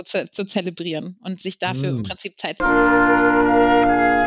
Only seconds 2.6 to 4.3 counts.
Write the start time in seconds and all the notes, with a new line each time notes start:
2.60 A#2 D4 F4 A#4
3.44 A#4 F5
3.88 G#4